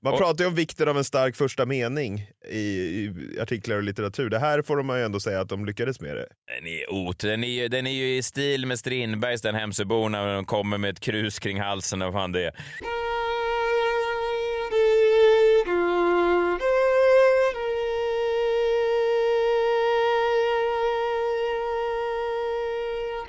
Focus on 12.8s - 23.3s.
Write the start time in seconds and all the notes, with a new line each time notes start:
12.83 A#4
14.70 A4
15.66 F4
16.59 C5
17.54 A#4